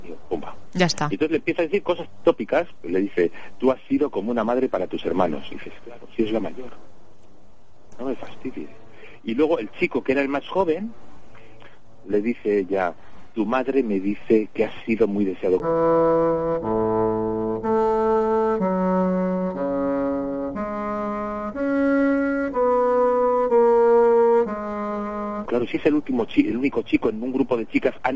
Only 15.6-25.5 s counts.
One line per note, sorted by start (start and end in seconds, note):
15.60 16.58 E3
16.61 17.59 A2
17.62 18.59 A3
18.59 19.53 F#3
19.53 20.52 C#3
20.54 21.52 G#3
21.53 22.51 C#4
22.52 23.49 B3
23.49 24.45 A#3
24.45 25.44 G#3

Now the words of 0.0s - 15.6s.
Y digo, pumba. Ya está. Y entonces le empieza a decir cosas tópicas, le dice, tú has sido como una madre para tus hermanos. Y dices, claro, si es la mayor. No me fastidies. Y luego el chico, que era el más joven, le dice ya, tu madre me dice que has sido muy deseado.